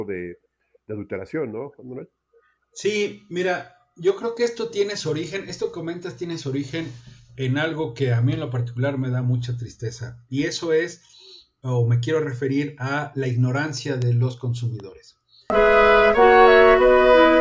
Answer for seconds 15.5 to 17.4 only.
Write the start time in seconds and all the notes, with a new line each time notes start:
15.50 G#3 G#4 B4 E5
16.13 A#3 F#4 C#5 F#5
16.46 E5
16.77 B3 B4 D#5
17.13 E4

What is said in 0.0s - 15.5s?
de, de adulteración, ¿no? Sí, mira, yo creo que esto tiene su origen, esto comentas tiene su origen en algo que a mí en lo particular me da mucha tristeza. Y eso es, o me quiero referir a la ignorancia de los consumidores.